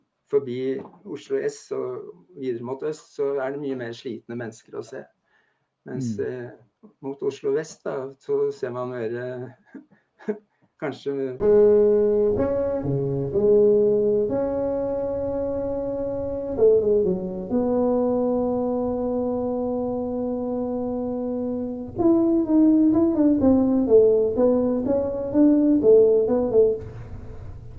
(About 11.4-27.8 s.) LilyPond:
\new Staff \with { instrumentName = "tuba" } { \time 4/4 \tempo 4 = 125 gis2 cis'4 cis4 | gis2 cis'2~ | cis'2~ cis'8. a8 gis8 fis16~ | fis8. b2.~ b16~ |
b1~ | b2 e'4 dis'4 | e'8 d'8 c'4 a4 b4 | cis'4 d'4 a4 b8 a8 | }